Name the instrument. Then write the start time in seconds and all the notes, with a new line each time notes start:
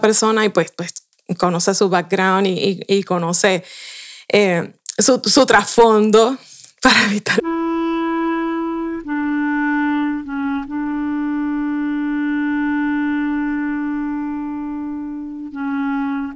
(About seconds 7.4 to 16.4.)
clarinet
7.40 E4
9.04 D4
10.24 C#4
10.67 D4
15.52 C#4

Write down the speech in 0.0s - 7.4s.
persona y pues, pues conoce su background y, conoce eh, su, su trasfondo, para evitar